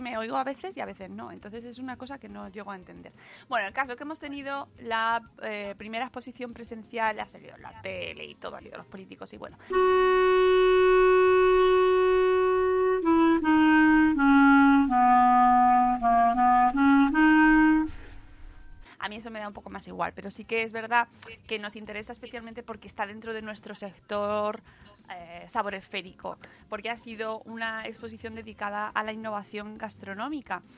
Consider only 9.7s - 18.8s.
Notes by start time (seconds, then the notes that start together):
9.70 F#4
13.02 E4
13.41 D#4
14.15 C#4
14.88 B3
16.00 A#3
16.34 B3
16.73 C#4
17.10 D#4